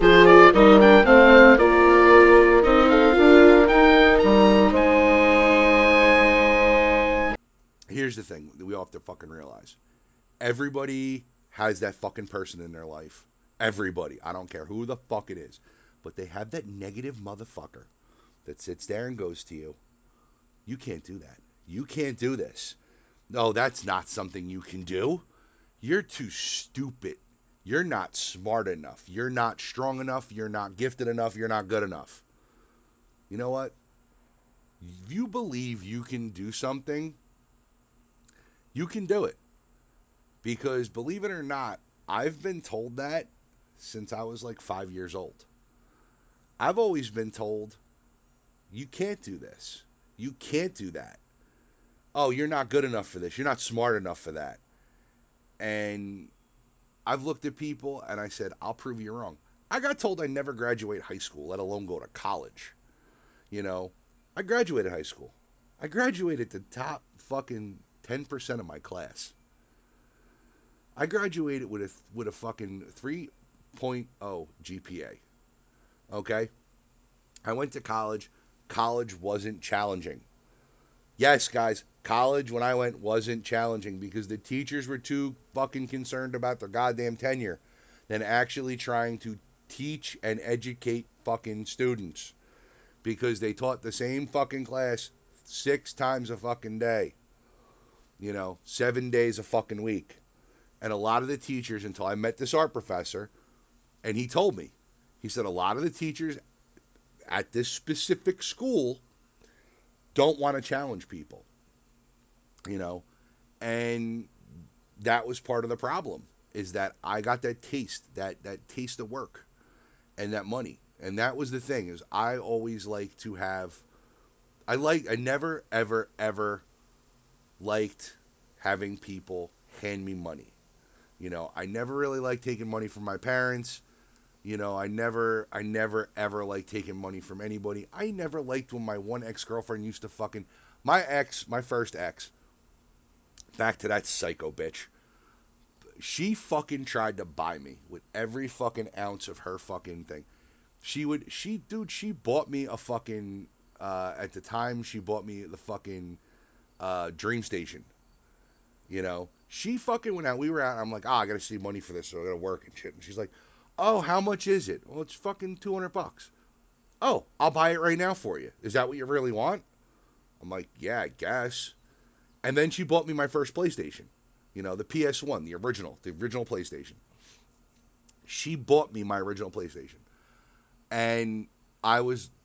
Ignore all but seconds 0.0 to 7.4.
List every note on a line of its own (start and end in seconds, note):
0.00 0.52 F3
0.00 0.54 F4
0.00 0.52 G#4
0.00 0.26 C5
0.26 0.52 D5
0.53 1.04 G3
0.53 0.80 D#4
0.53 1.06 A#4
0.53 0.80 D#5
0.80 1.04 D4
0.80 1.05 G5
1.04 1.57 A3
1.04 1.56 C4
1.04 1.57 C5
1.04 1.58 F5
1.57 2.63 A#3
1.57 2.62 F4
1.57 2.88 A#4
1.57 2.62 D5
2.62 3.17 C4
2.62 3.12 D#4
2.62 2.89 D#5
2.89 3.15 A4
2.89 3.67 F5
3.12 3.69 D4
3.12 3.64 F4
3.12 4.71 A#4
3.67 7.35 D#4
3.67 4.21 D#4
3.67 4.18 G5
4.18 4.71 G3
4.18 4.71 A#5
4.71 7.35 G#3
4.71 7.35 C5
4.71 7.36 G#5